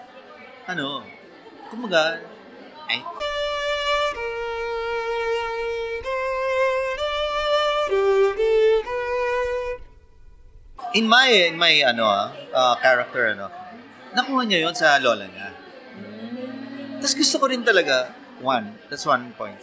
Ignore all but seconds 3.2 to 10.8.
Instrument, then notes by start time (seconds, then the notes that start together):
violin
3.20 D5
4.14 A#4
6.03 C5
6.97 D5
7.89 G4
8.36 A4
8.85 B4